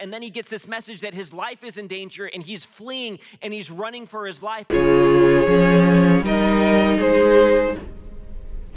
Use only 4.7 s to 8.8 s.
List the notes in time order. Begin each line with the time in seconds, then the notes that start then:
4.70 C#3 F4 G#4 C#5
5.46 F3 C#4
6.21 G3 D#4 A#4 D#5
6.97 G#3 G#4 C5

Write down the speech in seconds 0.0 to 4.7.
And then he gets this message that his life is in danger and he's fleeing and he's running for his life.